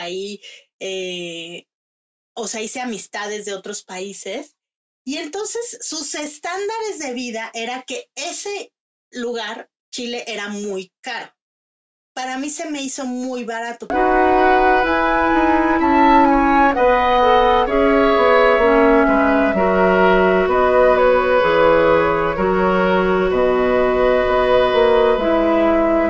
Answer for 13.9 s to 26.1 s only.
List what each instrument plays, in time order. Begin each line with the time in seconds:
13.90 bassoon D#4, clarinet F#4, oboe B4, flute F#5
14.83 clarinet E4, bassoon E4, flute G#5
15.33 bassoon D#4
15.79 bassoon C#4, oboe E5, flute A5
16.25 oboe C#5, flute G#5
16.73 bassoon B3, clarinet B4, oboe D#5, flute F#5
17.21 clarinet A4
17.66 bassoon C#4, clarinet G#4, oboe C#5, flute E5
18.16 bassoon B3
18.58 bassoon A#3, clarinet C#4
19.07 bassoon G#3, oboe B4
19.53 bassoon F#3, clarinet F#4, oboe A#4
20.46 bassoon B3, oboe B4, flute D#5
20.97 flute C#5
21.40 bassoon E3, clarinet G#4
22.36 bassoon F#3, clarinet F#4, oboe A#4
23.30 bassoon B2, oboe B4, flute D#5
24.27 bassoon B3
24.73 bassoon A#3
25.17 bassoon G#3, clarinet E4, flute E5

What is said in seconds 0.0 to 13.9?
ahí, eh, o sea, hice amistades de otros países. Y entonces sus estándares de vida era que ese lugar, Chile, era muy caro. Para mí se me hizo muy barato